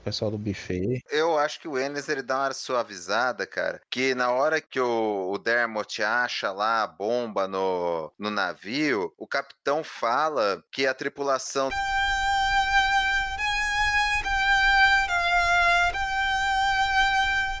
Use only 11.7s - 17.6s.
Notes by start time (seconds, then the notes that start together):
11.70 G5
13.37 G#5
14.24 G5
15.08 F5
15.93 G5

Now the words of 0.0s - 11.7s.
pessoal do buffet. Eu acho que o Enes ele dá uma suavizada, cara, que na hora que o, o Dermot acha lá a bomba no, no navio, o capitão fala que a tripulação